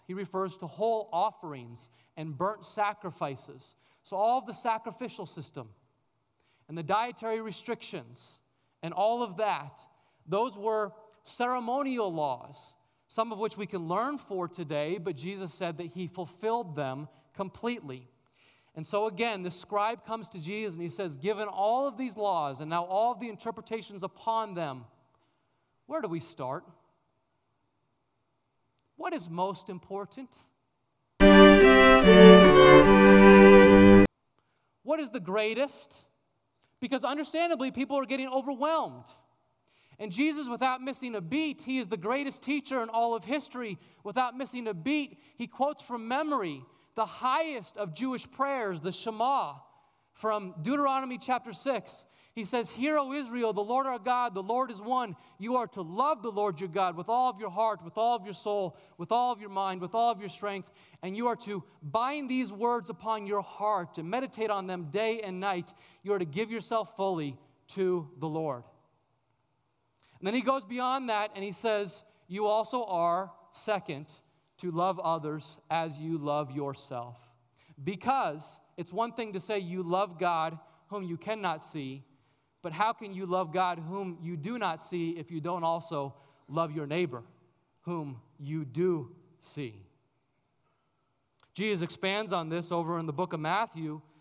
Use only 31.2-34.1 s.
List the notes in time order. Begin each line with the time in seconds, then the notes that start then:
31.20 G3 D4 G4 D5
31.61 C4 E5
32.01 F#3 A3 A4 D5
32.41 D3 D4 F#4
32.53 C5
32.82 G3 G4 B4
33.67 G2